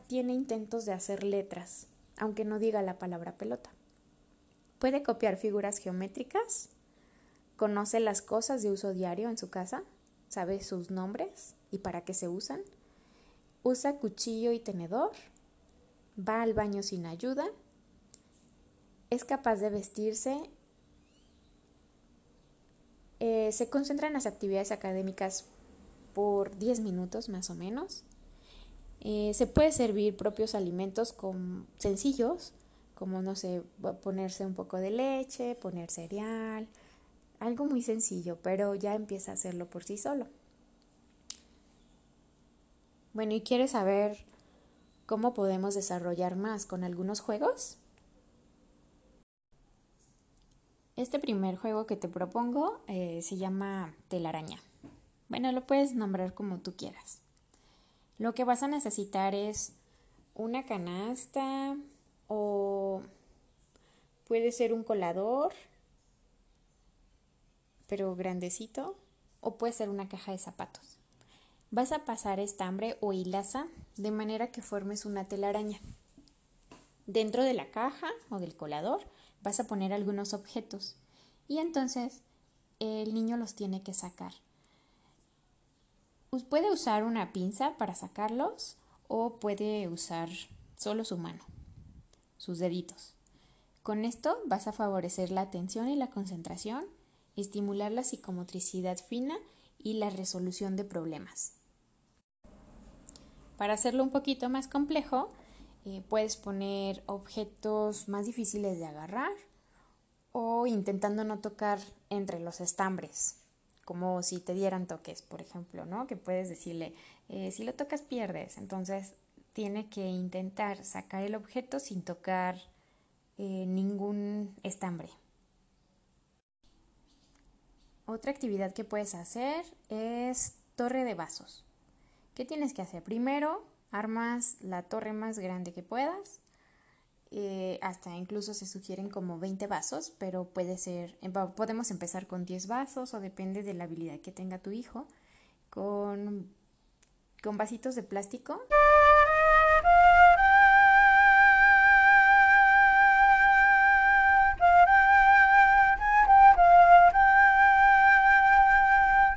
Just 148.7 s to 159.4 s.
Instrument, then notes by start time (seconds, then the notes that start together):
flute
148.71 D5
149.25 D#5
149.83 F5
150.36 G5
154.59 F5
154.85 G5
155.98 G#5
156.26 G5
156.56 F5
157.12 G5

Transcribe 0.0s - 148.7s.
tiene intentos de hacer letras, aunque no diga la palabra pelota. Puede copiar figuras geométricas, conoce las cosas de uso diario en su casa, sabe sus nombres y para qué se usan, usa cuchillo y tenedor, va al baño sin ayuda, es capaz de vestirse eh, se concentra en las actividades académicas por 10 minutos más o menos. Eh, se puede servir propios alimentos con, sencillos, como no sé, ponerse un poco de leche, poner cereal, algo muy sencillo, pero ya empieza a hacerlo por sí solo. Bueno, ¿y quieres saber cómo podemos desarrollar más con algunos juegos? Este primer juego que te propongo eh, se llama telaraña. Bueno, lo puedes nombrar como tú quieras. Lo que vas a necesitar es una canasta o puede ser un colador, pero grandecito, o puede ser una caja de zapatos. Vas a pasar estambre o hilaza de manera que formes una telaraña. Dentro de la caja o del colador vas a poner algunos objetos y entonces el niño los tiene que sacar. Puede usar una pinza para sacarlos o puede usar solo su mano, sus deditos. Con esto vas a favorecer la atención y la concentración, estimular la psicomotricidad fina y la resolución de problemas. Para hacerlo un poquito más complejo, eh, puedes poner objetos más difíciles de agarrar o intentando no tocar entre los estambres, como si te dieran toques, por ejemplo, ¿no? Que puedes decirle, eh, si lo tocas pierdes, entonces tiene que intentar sacar el objeto sin tocar eh, ningún estambre. Otra actividad que puedes hacer es torre de vasos. ¿Qué tienes que hacer? Primero, armas la torre más grande que puedas eh, hasta incluso se sugieren como 20 vasos, pero puede ser, em, podemos empezar con 10 vasos o depende de la habilidad que tenga tu hijo. Con, con vasitos de plástico